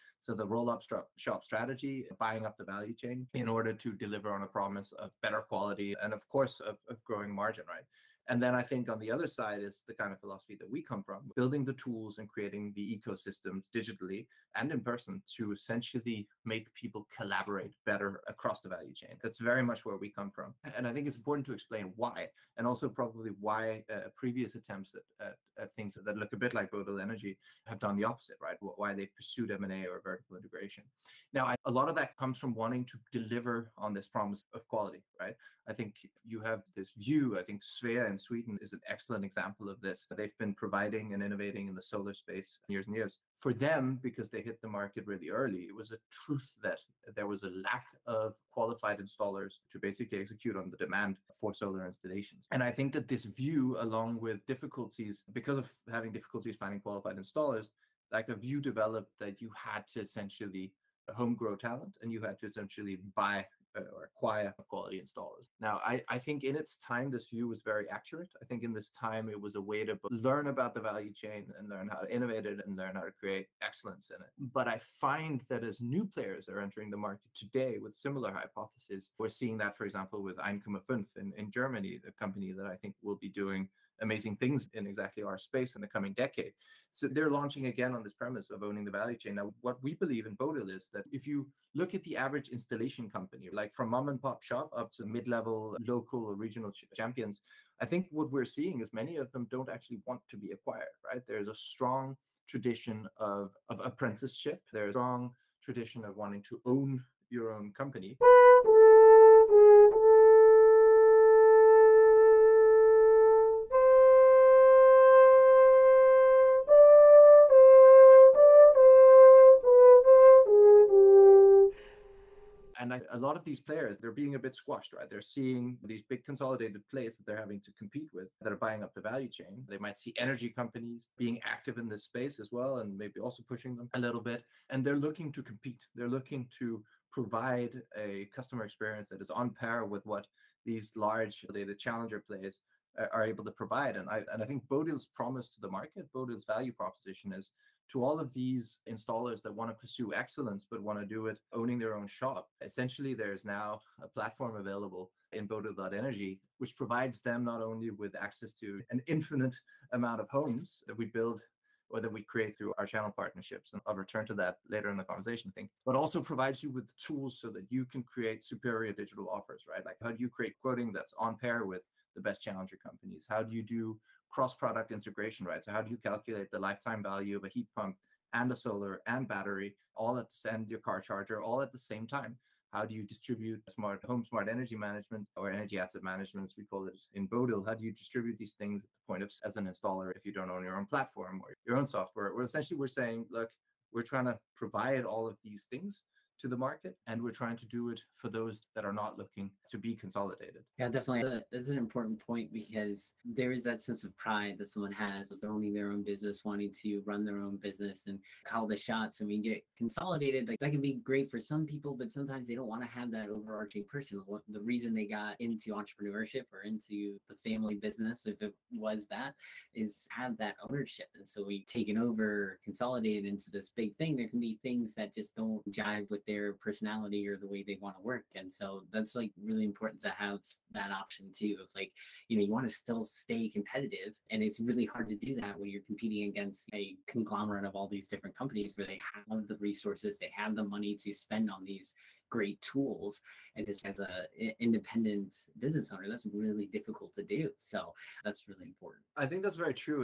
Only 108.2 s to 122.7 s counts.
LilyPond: \new Staff \with { instrumentName = "horn" } { \time 4/4 \tempo 4 = 142 b'4 a'2 gis'4 | a'1~ | a'1~ | a'4 c''2.~ |
c''1 | d''2 c''2 | d''4 c''2 b'4 | c''4 gis'4 g'2 | }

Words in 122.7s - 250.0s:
And I, a lot of these players, they're being a bit squashed, right? They're seeing these big consolidated players that they're having to compete with that are buying up the value chain. They might see energy companies being active in this space as well, and maybe also pushing them a little bit. And they're looking to compete. They're looking to provide a customer experience that is on par with what these large the challenger players are able to provide. And I and I think Bodil's promise to the market, Bodil's value proposition is to all of these installers that want to pursue excellence but want to do it owning their own shop. Essentially, there's now a platform available in Bodil.energy, which provides them not only with access to an infinite amount of homes that we build or that we create through our channel partnerships. And I'll return to that later in the conversation, I think, but also provides you with tools so that you can create superior digital offers, right? Like how do you create quoting that's on pair with the best challenger companies? How do you do cross product integration, right? So how do you calculate the lifetime value of a heat pump and a solar and battery all at the and your car charger all at the same time? How do you distribute smart home smart energy management or energy asset management, as we call it in Bodil? How do you distribute these things at the point of as an installer if you don't own your own platform or your own software? Well, essentially, we're saying, look, we're trying to provide all of these things to the market and we're trying to do it for those that are not looking to be consolidated. Yeah definitely. Uh, that's an important point because there is that sense of pride that someone has with owning their own business wanting to run their own business and call the shots and we get consolidated. Like that can be great for some people but sometimes they don't want to have that overarching person. The reason they got into entrepreneurship or into the family business if it was that is have that ownership. And so we taken over consolidated into this big thing. There can be things that just don't jive with their personality or the way they want to work. And so that's like really important to have that option too of like, you know, you want to still stay competitive. And it's really hard to do that when you're competing against a conglomerate of all these different companies where they have the resources, they have the money to spend on these great tools. And this as a independent business owner, that's really difficult to do. So that's really important. I think that's very true.